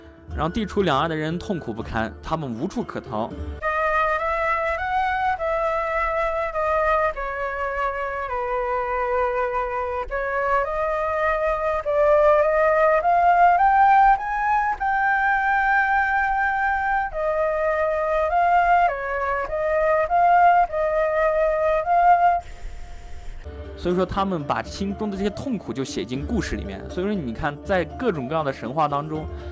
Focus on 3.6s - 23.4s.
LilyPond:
\new Staff \with { instrumentName = "flute" } { \time 4/4 \tempo 4 = 102 dis''4 e''4 fis''4 e''4~ | e''4 dis''4 cis''2 | b'2. cis''4 | dis''2 d''4 dis''4 |
f''4 g''4 gis''4 g''4~ | g''2. dis''4~ | dis''4 f''4 cis''4 dis''4 | f''4 dis''2 f''4 | }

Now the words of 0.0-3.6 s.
让地处两岸的人痛苦不堪，他们无处可逃，